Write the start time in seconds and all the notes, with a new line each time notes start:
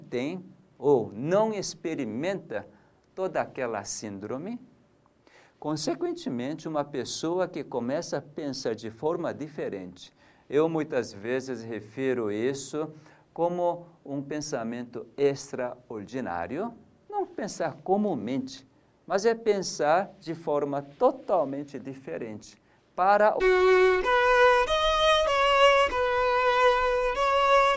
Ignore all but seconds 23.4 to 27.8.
23.40 F#4
24.03 B4
24.66 D#5
25.26 C#5
25.90 B4
27.15 C#5